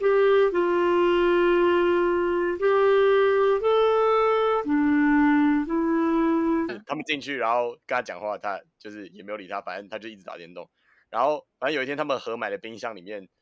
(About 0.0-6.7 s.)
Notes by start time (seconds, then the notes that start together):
0.00 G4
0.51 F4
2.59 G4
3.61 A4
4.64 D4
5.65 E4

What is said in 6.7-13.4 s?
他们进去，然后跟他讲话，他就是也没有理他，反正他就一直打电动。然后反正有一天，他们合买的冰箱里面